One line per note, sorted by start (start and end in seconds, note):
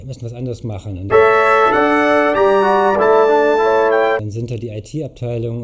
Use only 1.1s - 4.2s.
1.10 1.71 A3
1.10 2.34 A4
1.10 1.72 C#5
1.10 1.72 E5
1.72 2.35 D4
1.72 3.61 D5
1.72 2.34 F#5
2.34 2.97 G3
2.34 2.62 G4
2.34 2.97 A#5
2.62 2.93 F#4
2.98 4.19 A3
2.98 3.27 E4
2.98 3.90 A5
3.27 3.57 D4
3.57 4.19 E4
3.57 4.19 C#5
3.90 4.19 G5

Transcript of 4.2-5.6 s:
dann sind da die IT-Abteilungen